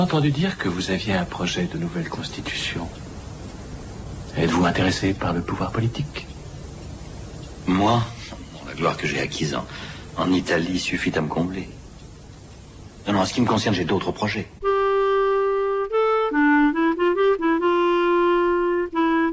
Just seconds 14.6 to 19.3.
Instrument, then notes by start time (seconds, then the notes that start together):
clarinet
14.62 G4
15.90 A4
16.31 D4
16.73 E4
16.96 F4
17.15 G4
17.39 E4
17.59 F4
18.92 E4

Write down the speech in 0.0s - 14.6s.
entendu dire que vous aviez un projet de nouvelle constitution. Êtes-vous intéressé par le pouvoir politique? Moi La gloire que j'ai acquise en, en, Italie suffit à me combler. Non, non, en ce qui me concerne, j'ai d'autres projets.